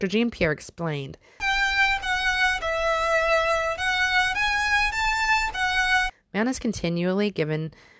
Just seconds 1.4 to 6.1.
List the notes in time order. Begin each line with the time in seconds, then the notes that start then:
1.40 G5
2.02 F#5
2.60 E5
3.77 F#5
4.34 G#5
4.91 A5
5.54 F#5